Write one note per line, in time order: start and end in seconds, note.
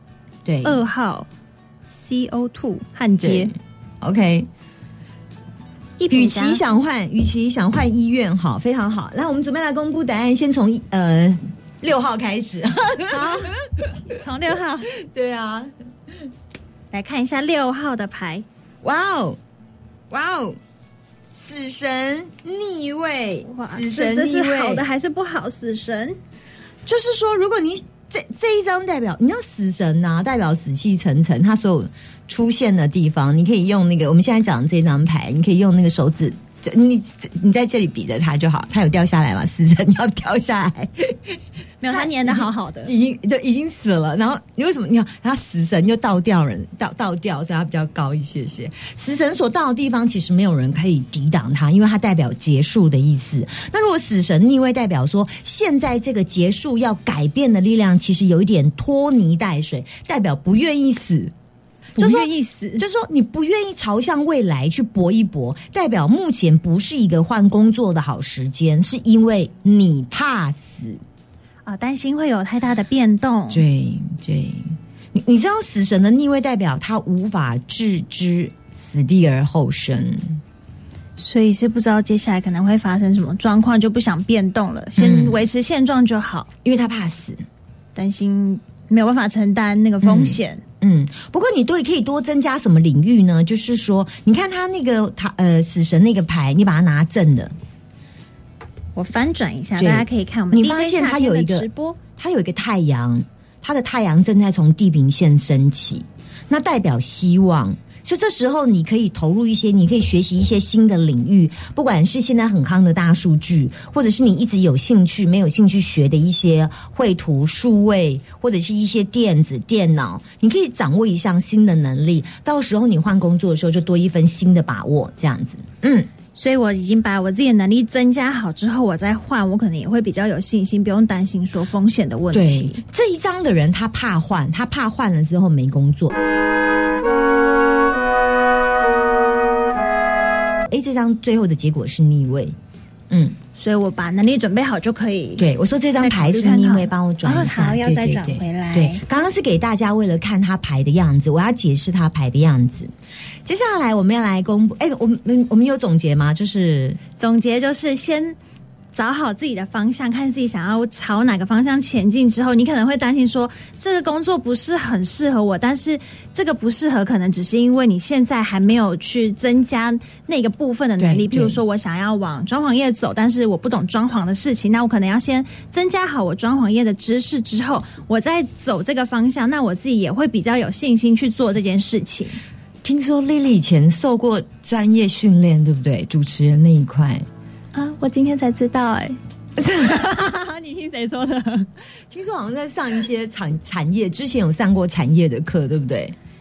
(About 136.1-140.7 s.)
136.10 137.00 G#3
136.10 137.01 D#4
136.10 137.01 G#4
136.10 137.02 B4
137.00 137.91 A#3
137.00 137.94 C#4
137.00 139.73 F#4
137.00 137.92 C#5
137.91 138.81 B3
137.91 140.66 B3
137.91 139.74 D#5
138.81 139.72 A#3
139.73 140.66 G#3
139.73 140.64 G#4
139.73 140.66 E5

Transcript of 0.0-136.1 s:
对二号 CO two 焊接，，OK。与一与其想换，与其想换医院，好，非常好。来我们准备来公布答案，先从呃六号开始。好，从六号对啊，来看一下六号的牌。哇哦，哇哦，死神逆位，哇，死神逆位，好的还是不好？死神就是说，如果你这这一张代表，你知道死神呐、代表死气沉沉，它所有出现的地方，你可以用那个我们现在讲的这张牌，你可以用那个手指。这你你在这里比着它就好，它有掉下来吗？死神要掉下来，没有，他粘的好好的。已经就已经死了。然后你为什么你要他死神就倒吊人倒倒吊，所以它比较高一些些。死神所到的地方，其实没有人可以抵挡它，因为它代表结束的意思。那如果死神逆位，代表说现在这个结束要改变的力量，其实有一点拖泥带水，代表不愿意死。不就说愿意死，就是说你不愿意朝向未来去搏一搏，代表目前不是一个换工作的好时间，是因为你怕死。啊，担心会有太大的变动。对对，你你知道死神的逆位代表他无法置之死地而后生，所以是不知道接下来可能会发生什么状况，就不想变动了，先嗯维持现状就好。因为他怕死。担心没有办法承担那个风险。嗯，不过你对可以多增加什么领域呢？就是说，你看他那个他呃死神那个牌，你把它拿正的，我翻转一下，对大家可以看我们你发现它夏天的有一个直播，它有一个太阳，它的太阳正在从地平线升起，那代表希望。所以这时候你可以投入一些，你可以学习一些新的领域，不管是现在很夯的大数据，或者是你一直有兴趣没有兴趣学的一些绘图、数位，或者是一些电子、电脑，你可以掌握一项新的能力。到时候你换工作的时候，就多一份新的把握，这样子。嗯，所以我已经把我自己的能力增加好之后，我再换，我可能也会比较有信心，不用担心说风险的问对题。，这一张的人他怕换，他怕换了之后没工作。